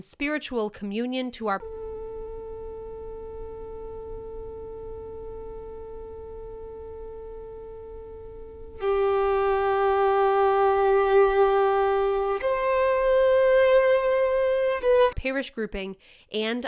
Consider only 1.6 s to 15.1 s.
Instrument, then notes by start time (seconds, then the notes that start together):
violin
1.60 A4
8.81 G4
12.41 C5
14.82 B4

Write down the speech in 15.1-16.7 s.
parish grouping and